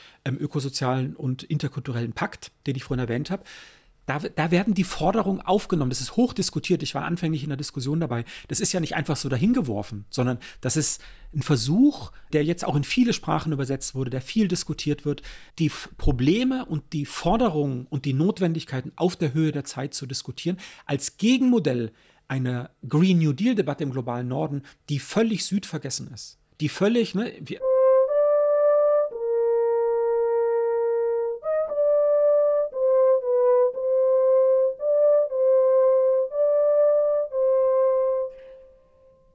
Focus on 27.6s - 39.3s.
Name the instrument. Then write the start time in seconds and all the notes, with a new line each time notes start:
horn
27.60 C5
28.08 D5
29.11 A#4
31.42 D#5
31.68 D5
32.72 C5
33.21 B4
33.74 C5
34.79 D5
35.29 C5
36.30 D5
37.31 C5